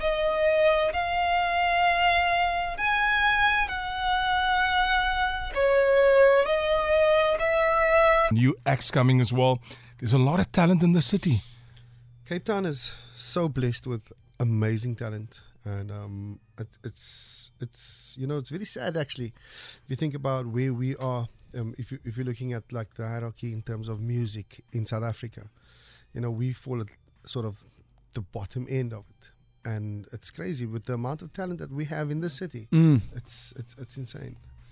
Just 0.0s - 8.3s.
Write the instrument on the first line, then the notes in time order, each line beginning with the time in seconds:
violin
0.00 D#5
0.93 F5
2.77 G#5
3.68 F#5
5.54 C#5
6.45 D#5
7.38 E5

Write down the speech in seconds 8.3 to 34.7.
new acts coming as well. There's a lot of talent in the city. Cape Town is so blessed with amazing talent, and um, it, it's it's you know it's very sad actually if you think about where we are. Um, if you if you're looking at like the hierarchy in terms of music in South Africa, you know we fall at sort of the bottom end of it, and it's crazy with the amount of talent that we have in the city. Mm. It's it's it's insane.